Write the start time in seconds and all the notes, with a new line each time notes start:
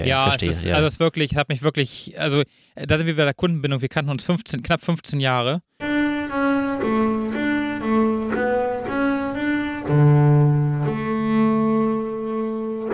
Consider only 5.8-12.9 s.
5.80 D4
6.29 C#4
6.82 A3
7.34 D4
7.81 A3
8.35 B3
8.87 C#4
9.34 D4
9.88 D3
10.85 A3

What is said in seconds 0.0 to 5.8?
Ja, verstehe. es ist, ja. also es ist wirklich, es hat mich wirklich, also äh, da sind wir bei der Kundenbindung, wir kannten uns 15, knapp 15 Jahre.